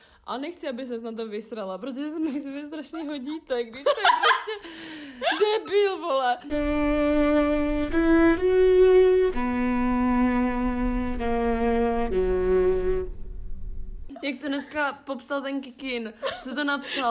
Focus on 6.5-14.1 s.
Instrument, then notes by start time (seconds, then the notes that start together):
viola
6.50 D4
7.92 E4
8.37 F#4
9.33 B3
11.19 A#3
12.11 F#3